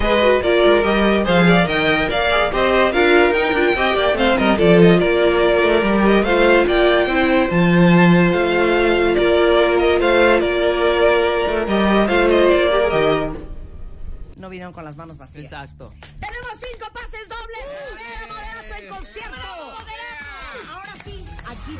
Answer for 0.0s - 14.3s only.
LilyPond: <<
  \new Staff \with { instrumentName = "violin" } { \time 4/4 \tempo 4 = 144 dis''4 d''4 dis''4 f''4 | g''4 f''4 dis''4 f''4 | g''2 f''8 dis''8 d''8 dis''8 | d''2~ d''8 dis''8 f''4 |
g''2 a''2 | f''2 d''4. dis''8 | f''4 d''2. | dis''4 f''8 dis''8 d''4 dis''4 | }
  \new Staff \with { instrumentName = "violin" } { \time 4/4 b'4 ais'2 c''8 d''8 | dis''4 d''4 c''4 ais'4~ | ais'4 dis''8 d''8 c''8 ais'8 a'4 | ais'2. c''4 |
d''4 c''2.~ | c''2 ais'2 | c''4 ais'2.~ | ais'4 c''4. ais'4. | }
  \new Staff \with { instrumentName = "viola" } { \time 4/4 gis'8 fis'8 f'4 g'4 gis'4 | ais'4. gis'8 g'4 f'4 | dis'8 f'8 g'4 c'4 f'4~ | f'2 g'4 f'4~ |
f'4 e'4 f'2~ | f'1~ | f'1 | g'4 f'4. g'16 gis'16 g'4 | }
  \new Staff \with { instrumentName = "cello" } { \time 4/4 gis4 ais8 gis8 g4 f4 | dis4 ais4 c'4 d'4 | dis'8 d'8 c'8 ais8 a8 g8 f4 | ais4. a8 g4 a4 |
ais4 c'4 f2 | a2 ais2 | a4 ais2~ ais8 a8 | g4 a4 ais4 dis4 | }
>>